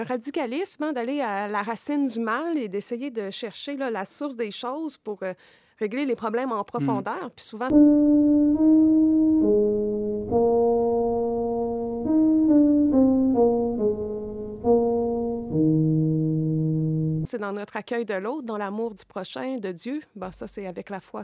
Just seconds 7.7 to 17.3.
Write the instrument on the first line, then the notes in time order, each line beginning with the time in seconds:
tuba
7.70 D4
8.54 D#4
9.41 G#3
10.30 A#3
12.04 D#4
12.47 D4
12.92 C4
13.34 A#3
13.78 G#3
14.63 A#3
15.50 D#3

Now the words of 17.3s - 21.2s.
c'est dans notre accueil de l'autre, dans l'amour du prochain, de Dieu. Bon, ça, c'est avec la foi